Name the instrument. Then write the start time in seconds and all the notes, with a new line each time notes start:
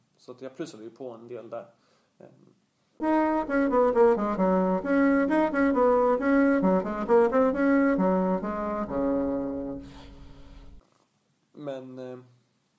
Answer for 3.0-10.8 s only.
bassoon
3.00 D#4
3.48 C#4
3.70 B3
3.94 A#3
4.16 G#3
4.37 F#3
4.83 C#4
5.28 D#4
5.52 C#4
5.73 B3
6.18 C#4
6.61 F#3
6.83 G#3
7.07 A#3
7.31 C4
7.53 C#4
7.97 F#3
8.41 G#3
8.87 C#3